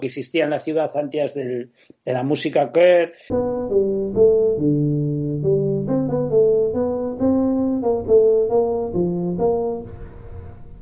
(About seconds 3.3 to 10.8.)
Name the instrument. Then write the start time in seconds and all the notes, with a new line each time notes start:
tuba
3.30 B3
3.69 G3
4.15 A3
4.57 D3
5.42 G3
5.87 C4
6.08 B3
6.30 A3
6.73 B3
7.19 C4
7.82 A#3
8.07 A3
8.49 A#3
8.93 F3
9.38 A#3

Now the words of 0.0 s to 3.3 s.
que existía en la ciudad antes de la música queer,